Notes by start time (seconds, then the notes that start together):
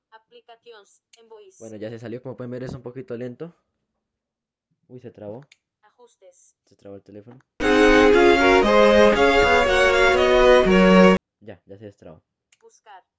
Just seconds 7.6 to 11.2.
7.60 C4 D#4 G#4 F#5
8.12 C#4 F4 F5
8.39 F#4 A#4
8.61 G#3 G#4 C5 D#5
9.14 C#4 C#5 F5
9.43 B3
9.65 A#3 F#4 F#5
9.92 F5
10.12 B3 D#5
10.38 B4
10.65 F#3 A#4 C#5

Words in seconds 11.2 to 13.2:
Ya, ya se destrabó. Buscar.